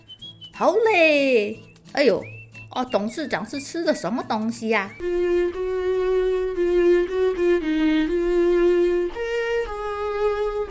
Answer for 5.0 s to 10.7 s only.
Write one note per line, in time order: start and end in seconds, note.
5.00 5.51 F4
5.54 6.55 F#4
6.55 7.06 F4
7.08 7.34 F#4
7.36 7.61 F4
7.61 8.07 D#4
8.07 9.10 F4
9.14 9.65 A#4
9.65 10.68 G#4